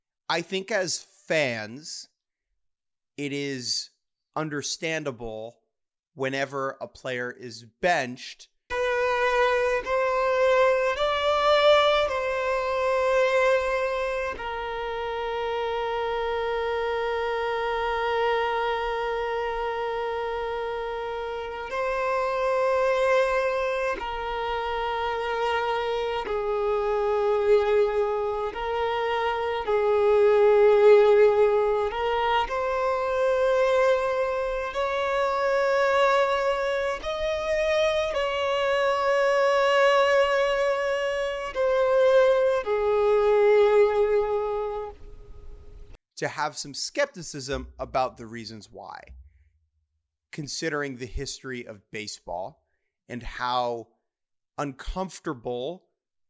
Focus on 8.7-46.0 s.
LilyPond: \new Staff \with { instrumentName = "violin" } { \time 4/4 \tempo 4 = 53 b'4 c''4 d''4 c''4~ | c''4 ais'2.~ | ais'2.~ ais'8 c''8~ | c''4. ais'2 gis'8~ |
gis'4. ais'4 gis'4.~ | gis'8 ais'8 c''2 cis''4~ | cis''4 dis''4 cis''2~ | cis''4 c''4 gis'2 | }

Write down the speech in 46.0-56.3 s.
to have some skepticism about the reasons why, considering the history of baseball and how uncomfortable